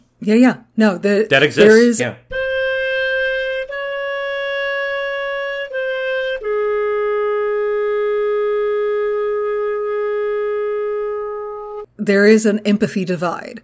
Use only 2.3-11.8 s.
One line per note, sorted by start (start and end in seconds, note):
2.31 3.67 C5
3.68 5.70 C#5
5.70 6.38 C5
6.40 11.85 G#4